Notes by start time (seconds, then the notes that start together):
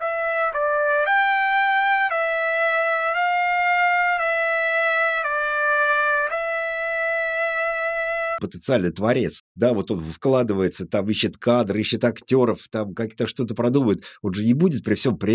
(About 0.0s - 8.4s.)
0.00 E5
0.53 D5
1.06 G5
2.10 E5
3.14 F5
4.18 E5
5.23 D5
6.30 E5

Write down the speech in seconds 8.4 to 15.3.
потенциальный творец, да, вот он вкладывается, там ищет кадры, ищет актеров, там как-то что-то продумывает, он же не будет при всем при